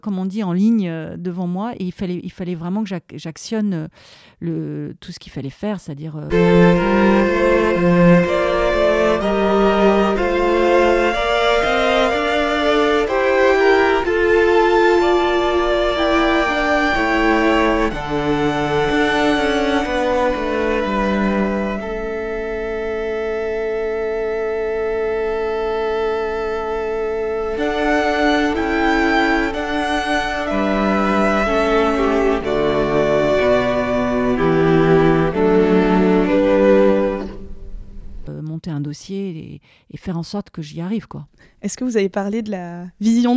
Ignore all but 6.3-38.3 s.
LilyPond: <<
  \new Staff \with { instrumentName = "violin" } { \time 4/4 \tempo 4 = 62 c''2 d''4 dis''4 | f''2. g''4 | a''2 g''2 | fis''2. e''4~ |
e''1~ | e''2 fis''4 g''4 | fis''4 e''2 d''4~ | d''4 g'4 a'4 b'4 | }
  \new Staff \with { instrumentName = "violin" } { \time 4/4 a'8 ais'8 c''2 ais'4 | c''4 d''8 dis''8 d''4 c''8 ais'8 | a'4 d''2 cis''4 | a'2 b'2 |
a'1~ | a'1~ | a'4 b'4 a'8 g'8 fis'4~ | fis'4 e'4 d'2 | }
  \new Staff \with { instrumentName = "viola" } { \time 4/4 f'2. g'4 | f'4 ais'4. a'8 g'4 | f'2 e'8 d'8 e'4 | d'1 |
cis'1~ | cis'2 d'4 e'4 | d'2 cis'4 a4 | b2 a4 g4 | }
  \new Staff \with { instrumentName = "cello" } { \time 4/4 f8 g8 a8 f8 ais8 a8 g4 | a4 ais8 c'8 d'4 e'4 | f'4 ais2 a4 | d4 d'8 cis'8 b8 a8 g4 |
a1~ | a2 d'4 cis'4 | d'4 g4 a4 d4 | b,4 e4 fis4 g4 | }
>>